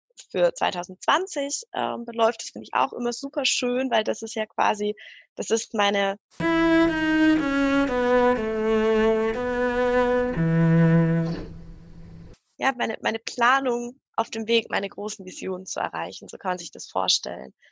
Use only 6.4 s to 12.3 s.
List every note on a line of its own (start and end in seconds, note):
6.40 6.88 E4
6.88 7.37 D#4
7.39 7.88 C#4
7.88 8.36 B3
8.36 9.34 A3
9.34 10.33 B3
10.35 11.34 E3